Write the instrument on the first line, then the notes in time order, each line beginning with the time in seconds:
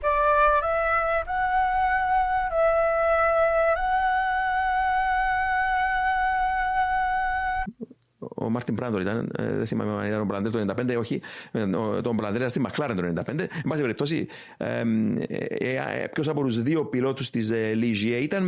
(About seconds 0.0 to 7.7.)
flute
0.02 D5
0.61 E5
1.26 F#5
2.50 E5
3.75 F#5